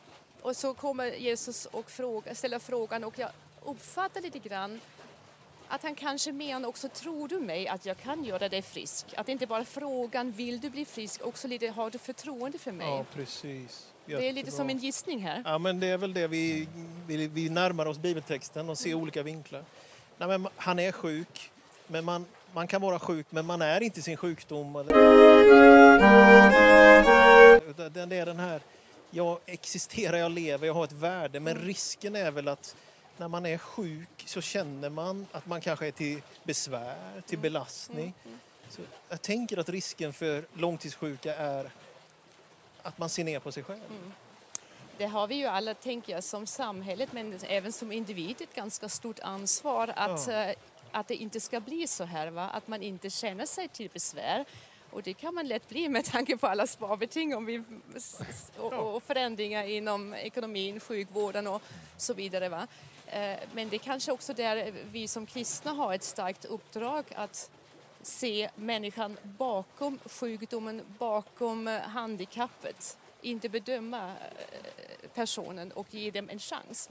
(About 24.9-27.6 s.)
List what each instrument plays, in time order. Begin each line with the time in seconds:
24.90 bassoon C4, horn D#4, violin G#4, clarinet D#5
25.45 bassoon C#4, horn C#4, clarinet F5
25.98 bassoon G3, horn A#3, violin A#4, clarinet G5
26.49 bassoon G#3, horn D#4, violin C5, clarinet G#5
27.02 bassoon A#3, horn A#4, violin C#5, clarinet G5